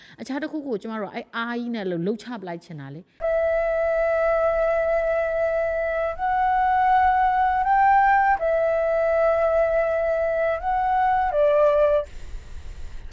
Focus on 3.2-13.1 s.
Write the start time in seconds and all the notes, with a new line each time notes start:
3.20 E5
6.15 F#5
7.63 G5
8.38 E5
10.60 F#5
11.31 D5